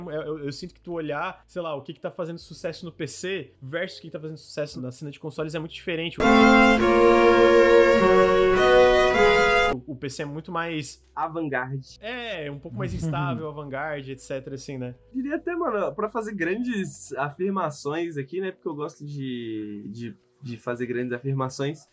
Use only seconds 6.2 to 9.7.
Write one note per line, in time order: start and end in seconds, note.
6.20 6.80 A3
6.20 6.77 C4
6.20 6.78 C5
6.20 6.79 F5
6.77 7.98 A#3
6.77 7.95 F4
6.77 8.53 A#4
6.77 8.56 C#5
7.98 8.57 F#3
7.98 9.14 F#4
8.53 9.14 B3
8.53 9.71 B4
8.53 9.13 D#5
9.13 9.73 G#3
9.13 9.73 G#4
9.13 9.72 F5